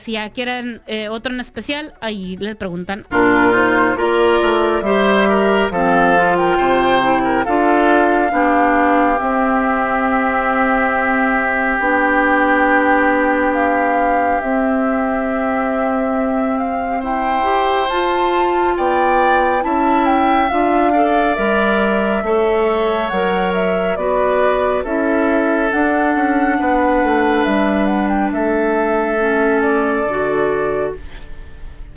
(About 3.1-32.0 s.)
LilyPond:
<<
  \new Staff \with { instrumentName = "flute" } { \time 4/4 \tempo 4 = 69 ais'8 c''8 d''4 e''4 f''8. g''16~ | g''4 f''2 e''4~ | e''2 g''2 | f''4 e''2~ e''8 f''8 |
g''4 a''4 g''4 a''8 g''8 | f''4 e''2 fis''8 e''8 | d''4 e''4 fis''2 | e''8 fis''16 g''16 e''4. d''4. | }
  \new Staff \with { instrumentName = "oboe" } { \time 4/4 f'4 ais'4 c''8 ais'8 a'8. ais'16 | c''8. ais'16 a'4 g'2~ | g'1~ | g'1 |
c''2 d''4 e''4~ | e''8 d''4. cis''2 | b'4 a'2 b'4~ | b'4 a'2. | }
  \new Staff \with { instrumentName = "clarinet" } { \time 4/4 d'8 dis'8 f'4 g'4 c'8 f'8~ | f'8 e'8 f'4 d'4 c'4~ | c'2 d'2~ | d'4 c'2.~ |
c'8 g'8 f'2 e'4 | f'8 a'8 ais'4 a'4 ais'4 | fis'4 e'4 d'2~ | d'2 cis'4 fis'4 | }
  \new Staff \with { instrumentName = "bassoon" } { \time 4/4 ais,4 ais8 a8 g4 f4 | c4 d'4 b4 c'4~ | c'2 b2~ | b4 c'2. |
e'4 f'4 b4 cis'4 | d'4 g4 a4 fis4 | b4 cis'4 d'8 cis'8 b8 a8 | g4 a2 d4 | }
>>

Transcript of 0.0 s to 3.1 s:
si ya quieren otro en especial, ahí les preguntan